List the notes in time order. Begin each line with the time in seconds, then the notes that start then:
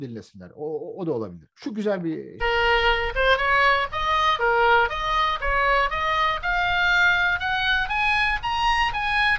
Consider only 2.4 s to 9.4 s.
2.40 A#4
3.15 C5
3.37 C#5
3.92 D#5
4.39 A#4
4.89 D#5
5.40 C#5
5.90 D#5
6.42 F5
7.39 F#5
7.88 G#5
8.42 A#5
8.93 G#5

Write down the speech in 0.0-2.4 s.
dinlesinler. O, o, o da olabilir. Şu güzel bir